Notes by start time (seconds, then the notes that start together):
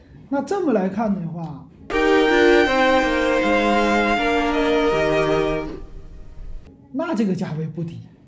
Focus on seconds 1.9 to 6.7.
1.90 D#4 G4 A#4 G5
2.29 D4 F4
2.66 C4 D#4 C5
3.02 A#3
3.41 G#3 F5
4.17 A#3 D4 A#4
4.52 D#5
4.91 D#3 G4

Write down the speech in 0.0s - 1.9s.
那这么来看的话。